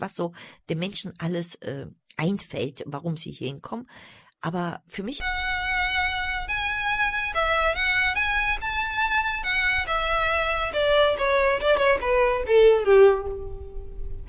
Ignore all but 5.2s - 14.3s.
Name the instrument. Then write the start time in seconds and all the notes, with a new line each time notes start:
violin
5.20 F#5
6.48 G#5
7.34 E5
7.75 F#5
8.15 G#5
8.61 A5
9.43 F#5
9.87 E5
10.73 D5
11.17 C#5
11.60 D5
11.77 C#5
12.01 B4
12.46 A4
12.84 G4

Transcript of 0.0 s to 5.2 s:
was so den Menschen alles äh, einfällt, warum sie hier hinkommen. Aber für mich